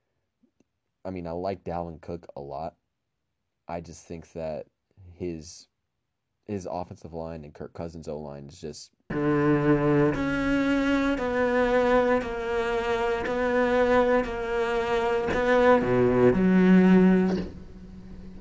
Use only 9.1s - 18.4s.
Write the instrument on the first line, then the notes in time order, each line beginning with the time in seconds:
cello
9.10 D3
10.14 C#4
11.18 B3
12.21 A#3
13.26 B3
14.24 A#3
15.33 B3
15.81 B2
16.33 F#3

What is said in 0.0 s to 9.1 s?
I mean, I like Dalvin Cook a lot. I just think that his his offensive line and Kirk Cousins' O line is just